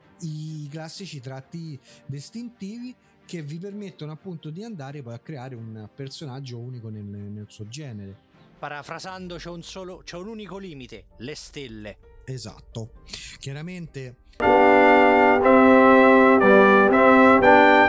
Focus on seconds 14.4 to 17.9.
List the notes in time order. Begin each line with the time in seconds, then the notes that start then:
14.40 B3 D4 G4 F5
15.41 C4 E5
16.39 G3 B3 D5
16.89 C4 E5
17.39 B3 D4 G5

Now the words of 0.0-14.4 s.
i classici tratti distintivi che vi permettono appunto di andare poi a creare un personaggio unico nel, nel suo genere. Parafrasando c'è un solo c'è un unico limite le stelle. Esatto. Chiaramente